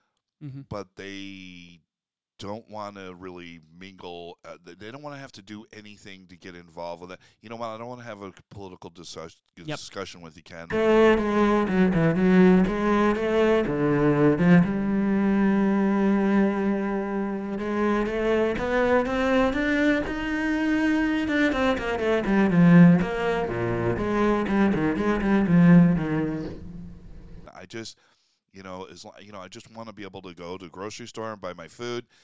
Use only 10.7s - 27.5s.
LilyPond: \new Staff \with { instrumentName = "cello" } { \time 4/4 \tempo 4 = 122 a4 gis4 fis8 e8 fis4 | gis4 a4 d4. f8 | g1~ | g2 gis4 a4 |
b4 c'4 d'4 dis'4~ | dis'4. d'8 c'8 ais8 a8 g8 | f4 ais4 ais,4 gis4 | g8 dis8 gis8 g8 f4 dis4 | }